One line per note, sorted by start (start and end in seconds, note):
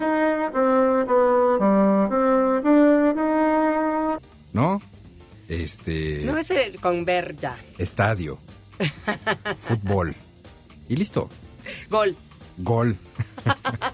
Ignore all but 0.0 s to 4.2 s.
0.00 0.50 D#4
0.53 1.06 C4
1.06 1.59 B3
1.59 2.09 G3
2.09 2.62 C4
2.63 3.15 D4
3.15 4.18 D#4